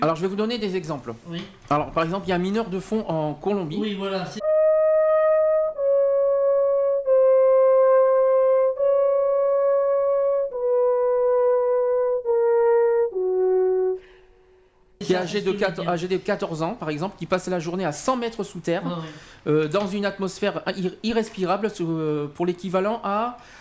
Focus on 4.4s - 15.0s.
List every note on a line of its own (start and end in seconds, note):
4.40 5.70 D#5
5.74 7.05 C#5
7.05 8.76 C5
8.76 10.50 C#5
10.51 12.24 B4
12.24 13.11 A#4
13.11 13.98 F#4